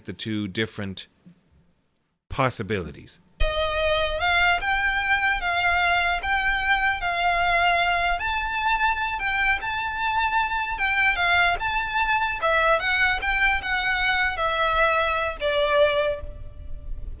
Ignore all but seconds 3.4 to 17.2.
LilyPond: \new Staff \with { instrumentName = "violin" } { \time 4/4 \tempo 4 = 150 dis''2 f''4 g''4~ | g''4 f''2 g''4~ | g''4 f''2. | a''2~ a''8 g''4 a''8~ |
a''2~ a''8 g''4 f''8~ | f''8 a''2 e''4 fis''8~ | fis''8 g''4 fis''2 e''8~ | e''2 d''2 | }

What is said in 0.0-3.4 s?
the two different possibilities.